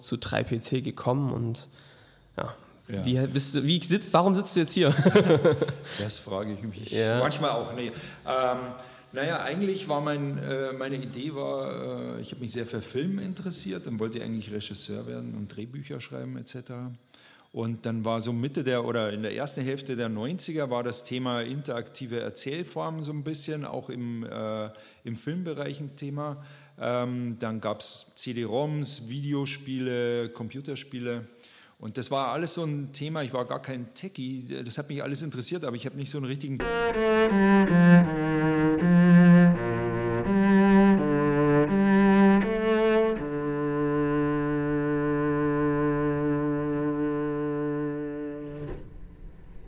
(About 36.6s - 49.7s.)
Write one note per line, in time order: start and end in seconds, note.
36.60 36.94 A#3
36.94 37.30 A3
37.30 37.66 G3
37.69 38.04 F3
38.04 38.78 D#3
38.81 39.54 F3
39.54 40.24 A#2
40.24 40.97 G3
40.97 41.68 D3
41.68 42.41 G3
42.43 43.16 A3
43.19 48.67 D3